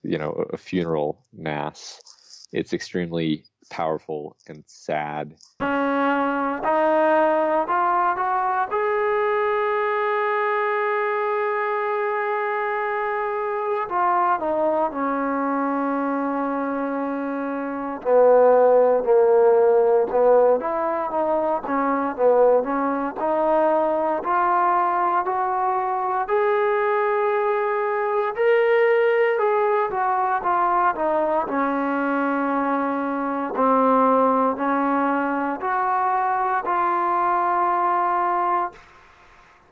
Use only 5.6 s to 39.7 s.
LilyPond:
\new Staff \with { instrumentName = "trombone" } { \time 4/4 \tempo 4 = 58 cis'4 dis'4 f'8 fis'8 gis'4~ | gis'1 | f'8 dis'8 cis'2. | b4 ais4 b8 e'8 dis'8 cis'8 |
b8 cis'8 dis'4 f'4 fis'4 | gis'2 ais'4 gis'8 fis'8 | f'8 dis'8 cis'2 c'4 | cis'4 fis'4 f'2 | }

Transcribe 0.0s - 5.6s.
you know a funeral mass. It's extremely powerful and sad